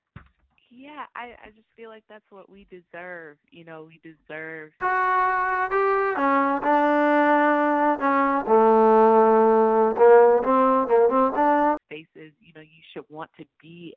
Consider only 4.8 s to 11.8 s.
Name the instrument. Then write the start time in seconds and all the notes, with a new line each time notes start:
trombone
4.81 F#4
5.71 G4
6.16 C#4
6.62 D4
7.99 C#4
8.47 A3
9.97 A#3
10.43 C4
10.87 A#3
11.09 C4
11.35 D4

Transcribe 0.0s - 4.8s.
yeah i i just feel like that's what we deserve you know we deserve